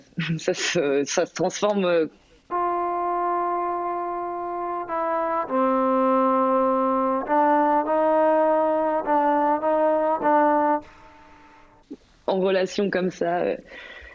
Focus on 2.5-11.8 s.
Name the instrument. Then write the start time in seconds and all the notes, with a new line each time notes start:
trombone
2.50 F4
4.88 E4
5.47 C4
7.26 D4
7.85 D#4
9.05 D4
9.61 D#4
10.22 D4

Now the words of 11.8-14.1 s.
en relation comme ça euh,